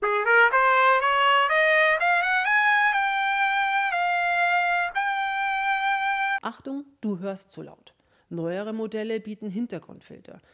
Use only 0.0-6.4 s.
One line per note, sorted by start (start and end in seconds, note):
0.02 0.25 G#4
0.25 0.50 A#4
0.52 1.01 C5
1.01 1.49 C#5
1.49 1.98 D#5
2.00 2.22 F5
2.22 2.45 F#5
2.45 2.93 G#5
2.93 3.91 G5
3.91 4.90 F5
4.94 6.38 G5